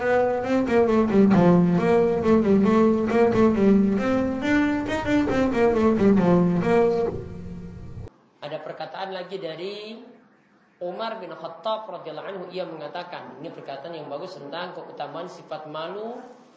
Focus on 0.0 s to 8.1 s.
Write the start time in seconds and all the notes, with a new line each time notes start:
0.00 B3
0.44 C4
0.68 A#3
0.87 A3
1.10 G3
1.34 F3
1.78 A#3
2.23 A3
2.42 G3
2.64 A3
3.10 A#3
3.34 A3
3.55 G3
3.98 C4
4.42 D4
4.87 D#4
5.05 D4
5.29 C4
5.52 A#3
5.74 A3
5.97 G3
6.17 F3
6.62 A#3